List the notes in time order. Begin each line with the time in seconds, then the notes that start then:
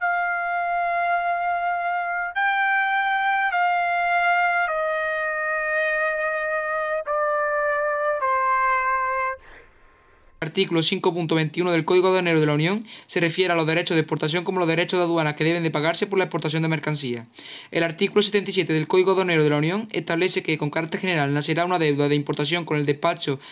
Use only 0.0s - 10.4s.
0.00 F5
2.35 G5
3.51 F5
4.67 D#5
7.06 D5
8.20 C5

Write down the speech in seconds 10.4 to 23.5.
artículo 5.21 del Código Aduanero de la Unión se refiere a los derechos de exportación como los derechos de aduana que deben de pagarse por la exportación de mercancías. El artículo 77 del Código Aduanero de la Unión establece que con carácter general nacerá una deuda de importación con el despacho